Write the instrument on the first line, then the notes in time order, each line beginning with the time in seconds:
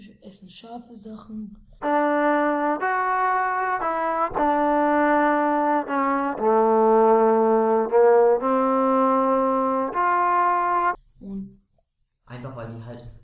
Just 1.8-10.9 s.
trombone
1.82 D4
2.80 F#4
3.81 E4
4.37 D4
5.86 C#4
6.38 A3
7.89 A#3
8.40 C4
9.93 F4